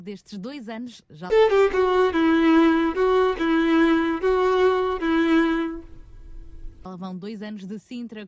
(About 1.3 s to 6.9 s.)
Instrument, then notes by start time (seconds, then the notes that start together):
violin
1.30 A4
1.50 G4
1.73 F#4
2.13 E4
2.95 F#4
3.38 E4
4.21 F#4
4.99 E4